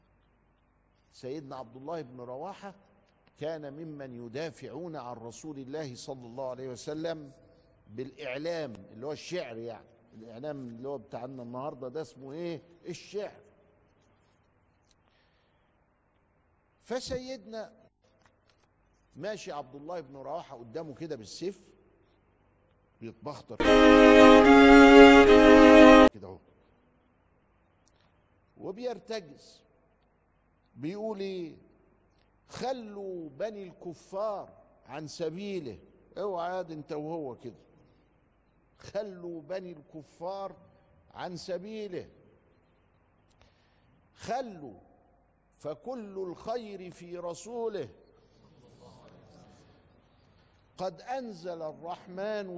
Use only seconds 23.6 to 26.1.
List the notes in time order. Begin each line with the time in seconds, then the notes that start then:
23.60 C4 D#4 G#4 D#5
24.44 C#4 F5
25.27 C4 D#4 D#5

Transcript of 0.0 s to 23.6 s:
سيدنا عبد الله بن رواحة كان ممن يدافعون عن رسول الله صلى الله عليه وسلم بالإعلام اللي هو الشعر يعني. الإعلام اللي هو بتاعنا النهاردة ده اسمه إيه؟ الشعر. فسيدنا ماشي عبد الله بن رواحة قدامه كده بالسيف. بيتبختر